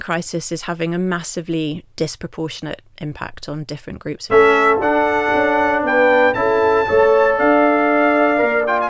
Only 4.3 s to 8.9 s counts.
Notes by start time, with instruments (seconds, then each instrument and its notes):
4.30 tuba A3, trombone C#4, horn A4, trumpet E5
4.80 tuba D4, trombone D4, trumpet F#5
5.34 tuba C#4
5.83 tuba B3, horn B4, trumpet G5
6.33 tuba C#4, trombone E4, horn A4, trumpet A5
6.86 tuba A3, trombone A4, horn C#5
7.37 tuba D4, horn D5, trumpet F5
8.37 tuba A#3, trombone A#4
8.66 trombone F4, trumpet G5
8.80 trumpet G#5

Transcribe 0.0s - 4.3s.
crisis is having a massively disproportionate impact on different groups